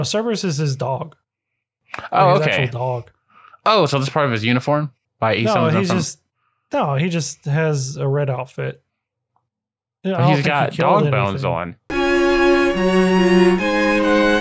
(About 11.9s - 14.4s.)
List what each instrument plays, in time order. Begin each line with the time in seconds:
11.90 cello C#4, viola F4, violin C#5 G#5
12.74 cello F#3, viola F#4, violin A#5
13.17 viola F4
13.58 cello G#3, viola D#4, violin C5 G#5
14.03 violin F#5